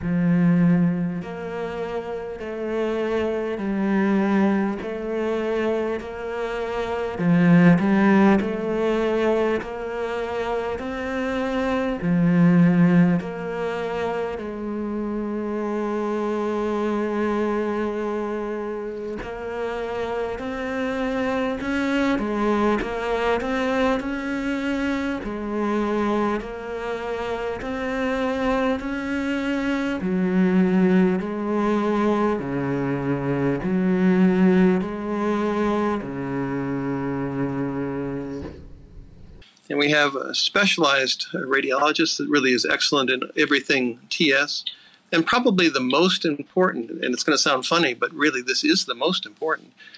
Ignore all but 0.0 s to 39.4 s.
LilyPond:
\new Staff \with { instrumentName = "cello" } { \time 4/4 \tempo 4 = 50 f4 ais4 a4 g4 | a4 ais4 f8 g8 a4 | ais4 c'4 f4 ais4 | gis1 |
ais4 c'4 cis'8 gis8 ais8 c'8 | cis'4 gis4 ais4 c'4 | cis'4 fis4 gis4 cis4 | fis4 gis4 cis2 | }